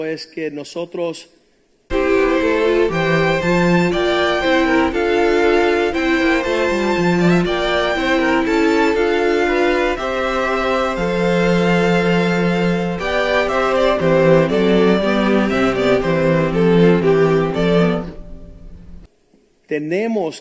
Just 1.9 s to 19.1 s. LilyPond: <<
  \new Staff \with { instrumentName = "violin" } { \time 4/4 \tempo 4 = 119 c''2 g''4 a''4 | g''2 f''2 | g''4 a''2 g''4~ | g''4 a''4 f''2 |
e''2 f''2~ | f''2 g''4 e''8 d''8 | c''4 d''2 e''8 d''8 | c''4 a'4 g'4 d''4 | }
  \new Staff \with { instrumentName = "violin" } { \time 4/4 g'4 a'4 c''2 | d''4 c''8 ais'8 a'2 | c''2~ c''8 d''16 e''16 d''4 | c''8 ais'8 a'2 b'4 |
c''1~ | c''2 d''4 c''4 | g'4 a'4 g'2~ | g'4. f'8 g'4 a'4 | }
  \new Staff \with { instrumentName = "viola" } { \time 4/4 e'4. f'8 g'4 f'4~ | f'4 e'4 f'2 | e'4 f'2. | e'2 f'2 |
g'2 a'2~ | a'2 g'2 | c'2 b4 c'8 b8 | c'2.~ c'8 b8 | }
  \new Staff \with { instrumentName = "cello" } { \time 4/4 c'8 b8 a4 e4 f4 | ais4 c'4 d'2 | c'8 ais8 a8 g8 f4 ais4 | c'4 cis'4 d'2 |
c'2 f2~ | f2 b4 c'4 | e4 fis4 g4 c4 | e4 f4 e4 f4 | }
>>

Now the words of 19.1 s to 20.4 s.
tenemos